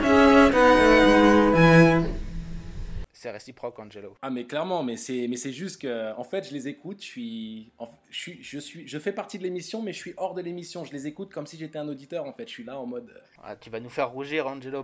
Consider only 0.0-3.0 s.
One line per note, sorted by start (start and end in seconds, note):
0.00 0.51 C#4
0.00 0.52 C#4
0.00 0.52 G#4
0.00 0.52 E5
0.52 0.77 B3
0.52 1.52 D#4
0.52 2.04 B4
0.52 1.54 F#5
0.78 1.03 A3
1.05 1.53 G#3
1.52 2.04 E3
1.52 2.03 E4
1.52 2.05 G#5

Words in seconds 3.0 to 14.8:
C'est réciproque, Angelo. Ah, mais clairement, mais c'est, mais c'est juste que, en fait, je les écoute, je suis, je suis, je suis, je fais partie de l'émission, mais je suis hors de l'émission. Je les écoute comme si j'étais un auditeur, en fait. Je suis là en mode. Euh, ah, tu vas nous faire rougir, Angelo.